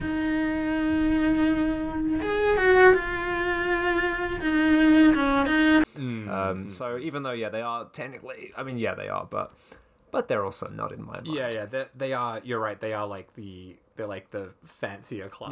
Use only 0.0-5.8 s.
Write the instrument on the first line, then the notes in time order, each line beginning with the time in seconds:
cello
0.00 D#4
2.21 G#4
2.57 F#4
2.94 F4
4.40 D#4
5.14 C#4
5.46 D#4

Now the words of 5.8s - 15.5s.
Mm. Um, so even though, yeah, they are technically, I mean, yeah, they are, but but they're also not in my mind. yeah, yeah. They, they are. You're right. They are like the they're like the fancier, class.